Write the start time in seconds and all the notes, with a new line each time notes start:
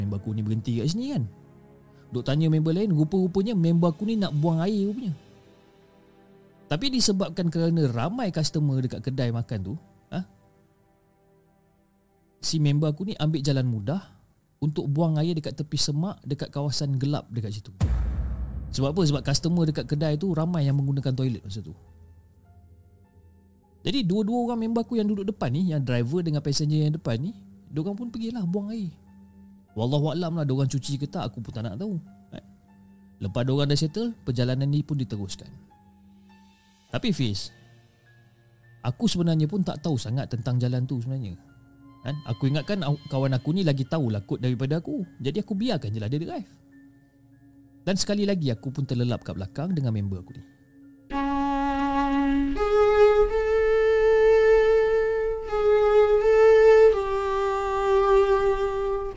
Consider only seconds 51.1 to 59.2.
51.11 C#4
52.56 G#4
53.29 A4
55.49 G#4
56.22 A4
56.93 G4